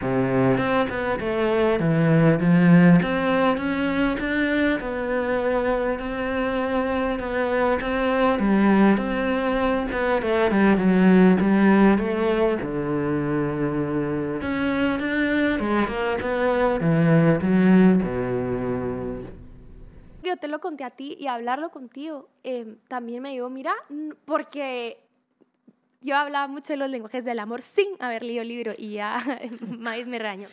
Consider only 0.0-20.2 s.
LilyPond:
\new Staff \with { instrumentName = "cello" } { \time 4/4 \tempo 4 = 100 c4 c'8 b8 a4 e4 | f4 c'4 cis'4 d'4 | b2 c'2 | b4 c'4 g4 c'4~ |
c'8 b8 a8 g8 fis4 g4 | a4 d2. | cis'4 d'4 gis8 ais8 b4 | e4 fis4 b,2 | }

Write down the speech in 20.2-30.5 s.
que yo te lo conté a ti y hablarlo contigo eh, también me dijo, mira, porque yo hablaba mucho de los lenguajes del amor sin haber leído el libro y ya Maíz me regañó.